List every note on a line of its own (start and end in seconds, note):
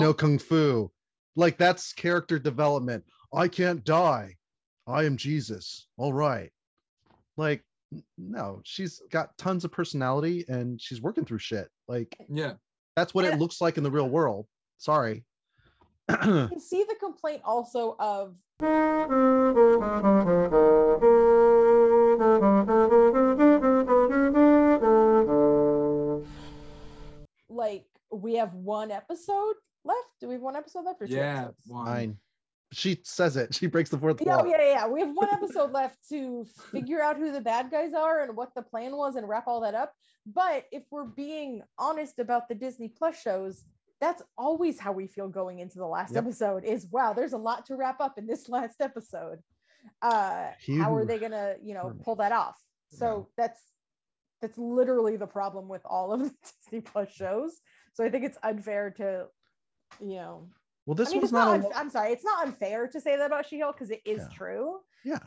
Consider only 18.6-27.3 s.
18.60 19.08 D#4
19.08 19.54 C4
19.54 19.78 A#3
19.79 20.01 G#3
20.01 20.24 G3
20.24 20.48 F3
20.50 20.97 D#3
21.00 22.17 A#3
22.17 22.39 A3
22.39 22.63 G3
22.66 22.88 A3
22.88 23.12 A#3
23.12 23.36 C4
23.37 23.60 D4
23.60 23.84 C4
23.86 24.08 B3
24.08 24.31 C#4
24.32 24.80 D4
24.80 25.24 A3
25.24 26.20 D3